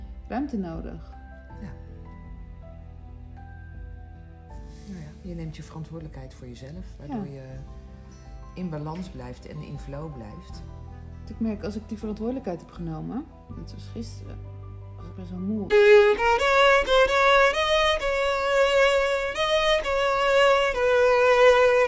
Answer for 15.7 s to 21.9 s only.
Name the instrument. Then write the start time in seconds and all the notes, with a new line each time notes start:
violin
15.70 G#4
16.17 A#4
16.38 C#5
16.86 C5
17.07 C#5
17.53 D#5
18.00 C#5
19.35 D#5
19.84 C#5
20.74 B4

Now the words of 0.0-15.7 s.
ruimte nodig. Nou ja, je neemt je verantwoordelijkheid voor jezelf, waardoor je in balans blijft en in flow blijft. Ik merk als ik die verantwoordelijkheid heb genomen, net zoals gisteren, was ik best wel moe.